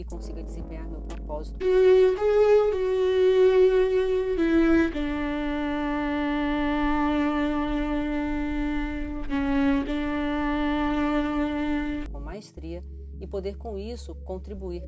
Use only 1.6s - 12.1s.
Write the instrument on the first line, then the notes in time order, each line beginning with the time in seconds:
viola
1.60 F#4
2.17 G#4
2.72 F#4
4.37 E4
4.93 D4
9.29 C#4
9.86 D4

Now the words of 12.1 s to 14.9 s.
com maestria e poder com isso contribuir